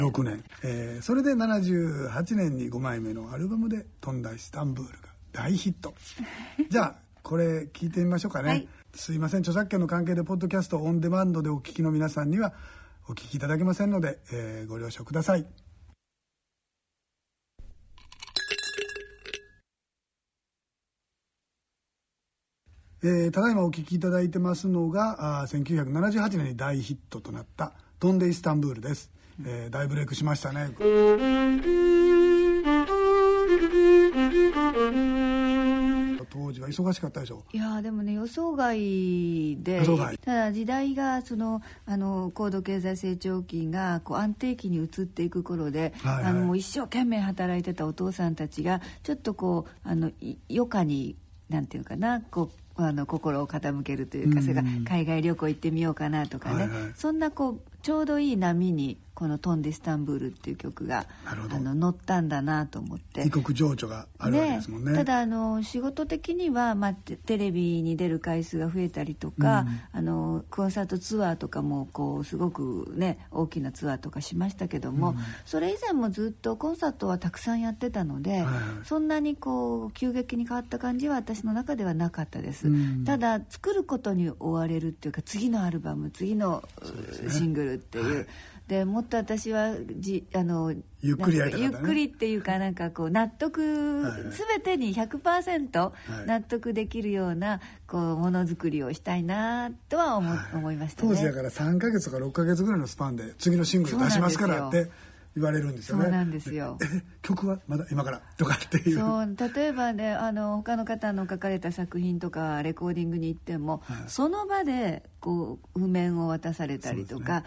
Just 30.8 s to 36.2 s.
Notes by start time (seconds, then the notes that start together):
30.80 G#3
31.18 C4
31.64 F4
32.64 D4
32.88 G4
33.48 F4
33.60 E4
33.71 F4
34.12 C4
34.31 F4
34.54 D4
34.74 A#3
34.92 C4